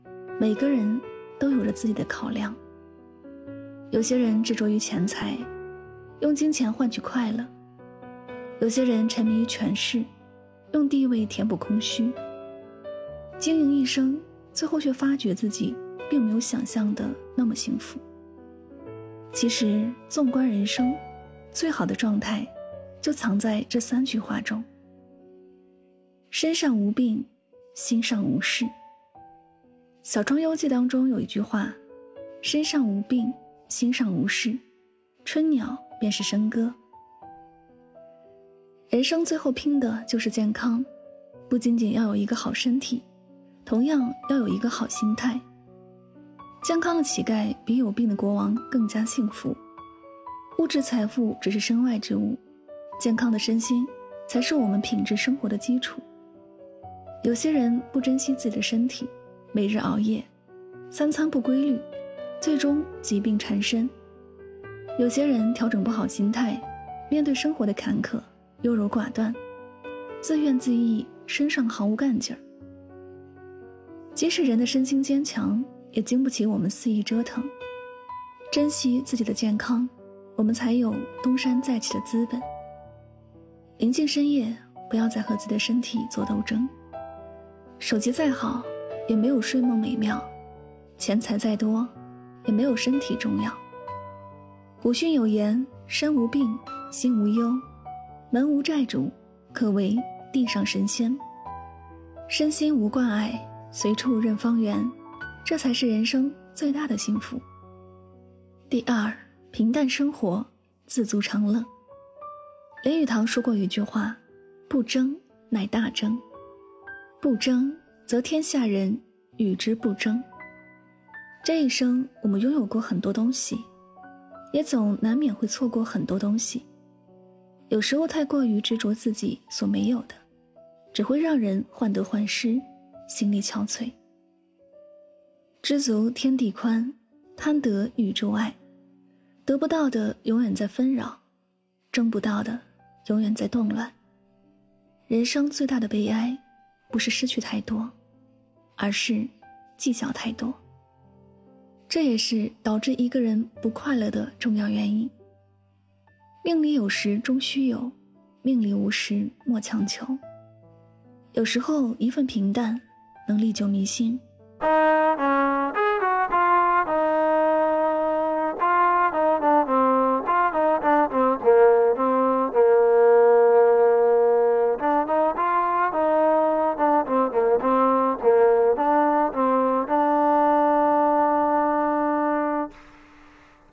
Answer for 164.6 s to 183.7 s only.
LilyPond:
\new Staff \with { instrumentName = "trombone" } { \time 4/4 \tempo 4 = 106 dis'4 cis'4 gis'8 fis'8 f'4 | dis'2. f'4 | dis'8 d'8 c'4 f'8 dis'8 d'8 c'8 | ais4 c'4 ais2~ |
ais2 d'8 dis'8 f'4 | dis'4. d'8 c'8 ais8 c'4 | ais4 d'4 c'4 d'4~ | d'1 | }